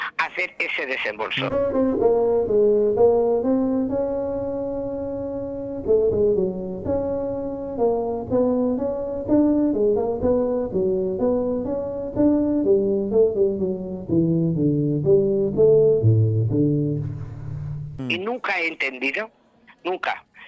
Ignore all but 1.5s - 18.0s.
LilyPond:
\new Staff \with { instrumentName = "tuba" } { \time 4/4 \tempo 4 = 124 cis'8 c'8 ais4 gis4 ais4 | c'4 cis'2.~ | cis'4 a8 gis8 fis4 cis'4~ | cis'4 ais4 b4 cis'4 |
d'4 gis8 ais8 b4 fis4 | b4 cis'4 d'4 g4 | a8 g8 fis4 e4 d4 | g4 a4 a,4 d4 | }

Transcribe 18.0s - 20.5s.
Mm. Y nunca he entendido, nunca